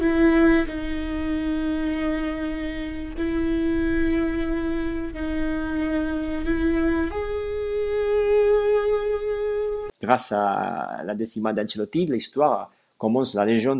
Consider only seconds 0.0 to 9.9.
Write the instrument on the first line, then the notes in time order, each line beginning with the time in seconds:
viola
0.00 E4
0.67 D#4
3.17 E4
5.13 D#4
6.45 E4
7.11 G#4